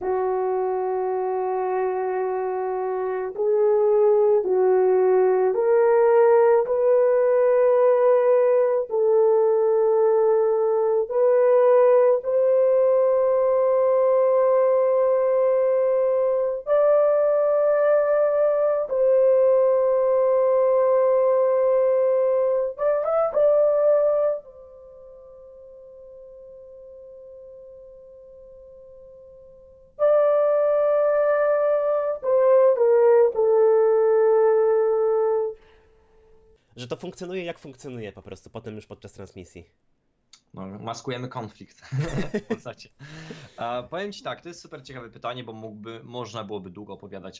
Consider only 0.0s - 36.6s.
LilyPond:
\new Staff \with { instrumentName = "horn" } { \time 4/4 \tempo 4 = 54 fis'2. gis'4 | fis'4 ais'4 b'2 | a'2 b'4 c''4~ | c''2. d''4~ |
d''4 c''2.~ | c''8 d''16 e''16 d''4 c''2~ | c''2. d''4~ | d''4 c''8 ais'8 a'2 | }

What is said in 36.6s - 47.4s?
że to funkcjonuje jak funkcjonuje po prostu potem już podczas transmisji. No, maskujemy konflikt w zasadzie. A, powiem Ci tak, to jest super ciekawe pytanie, bo mógłby, można byłoby długo opowiadać